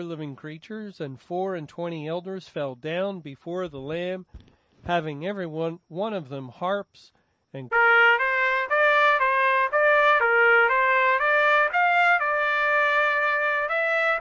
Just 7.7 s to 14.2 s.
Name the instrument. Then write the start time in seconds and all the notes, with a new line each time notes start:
trumpet
7.71 A#4
8.19 C5
8.69 D5
9.19 C5
9.72 D5
10.20 A#4
10.69 C5
11.19 D5
11.72 F5
12.19 D5
13.68 E5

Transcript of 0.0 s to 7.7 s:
living creatures and four and twenty elders fell down before the Lamb, having every one, one of them harps and